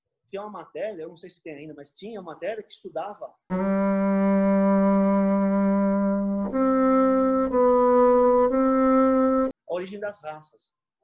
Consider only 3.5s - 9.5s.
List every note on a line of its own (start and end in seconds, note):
3.50 6.50 G3
6.50 7.50 C4
7.50 8.49 B3
8.49 9.49 C4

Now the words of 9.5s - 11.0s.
a origem das raças,